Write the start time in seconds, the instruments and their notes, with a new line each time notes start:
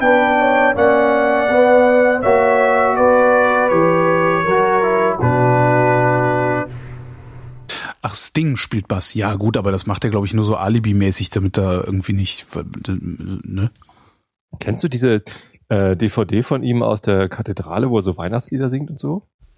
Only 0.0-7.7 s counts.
0.00 tuba B3, trombone D4, horn B4, trumpet G5
0.38 horn C#5
0.74 tuba A#3, trombone C#4, horn D5, trumpet F#5
1.49 tuba B3, trombone B3
2.22 tuba A#3, trombone F#4, horn C#5, trumpet E5
2.96 tuba B3, horn B4, trumpet D5
3.68 tuba E3, trombone G4, trumpet C#5
4.43 tuba F#3, horn A#4
4.49 trombone F#4
4.82 trombone E4
5.17 tuba B2, trombone D4, horn F#4, trumpet B4